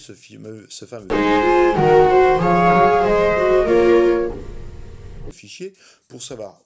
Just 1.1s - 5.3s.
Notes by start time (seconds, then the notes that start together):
1.10 G#3 D#4 C5 G#5
1.42 F4
1.75 D#3 F#4 A#4 F#5
2.09 C5
2.38 F3 G#4 C#5 F5
2.73 F#3
3.01 G#3 C5 D#5
3.36 F#4
3.64 A#3 F4 A#4 C#5